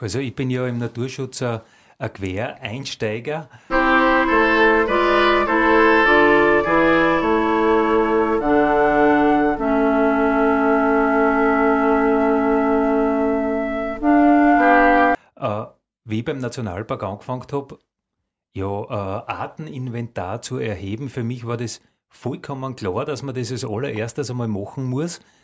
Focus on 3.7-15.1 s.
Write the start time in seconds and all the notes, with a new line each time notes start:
3.70 C4 E4 G4 C5
4.26 A3 A4
4.86 G#3 F4 B4 D5
5.45 A3 E4 A4 C5
6.04 D3 F4 D5
6.64 E3 E4 G#4
7.21 A3 A4 C#5
8.39 D3 D4 F#5
9.56 A3 C#4 E5
14.00 D4 F5
14.56 B3 G4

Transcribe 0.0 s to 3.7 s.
Also ich bin ja im Naturschutz ein, ein Quereinsteiger.